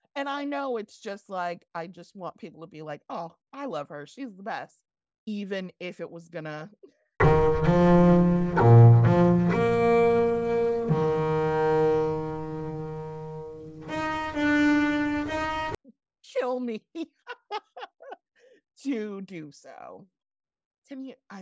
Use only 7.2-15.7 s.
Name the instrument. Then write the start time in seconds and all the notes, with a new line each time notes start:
double bass
7.22 D#3
7.66 F3
8.59 A#2
9.05 F3
9.52 A#3
10.89 D#3
13.88 D#4
14.34 D4
15.27 D#4